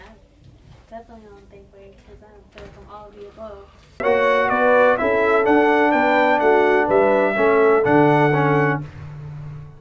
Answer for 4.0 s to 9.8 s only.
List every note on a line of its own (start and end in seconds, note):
4.00 4.50 A#3
4.00 4.98 F#4
4.00 4.48 C#5
4.00 4.49 F#5
4.49 4.97 B3
4.49 4.99 B4
4.49 4.96 D5
4.97 5.47 C#4
4.97 5.44 E4
4.97 5.91 A4
4.97 5.44 E5
5.44 7.34 D4
5.44 5.93 D4
5.44 5.91 F#5
5.91 6.40 B3
5.91 6.39 B4
5.91 6.39 G5
6.39 6.88 A3
6.39 6.86 F#4
6.39 6.87 F#5
6.86 7.36 G3
6.86 7.33 B4
6.86 7.84 E5
7.35 7.84 A3
7.35 7.83 C#4
7.35 8.81 A4
7.84 8.80 D3
7.84 8.31 D4
7.84 8.79 F#5
8.33 8.81 C#4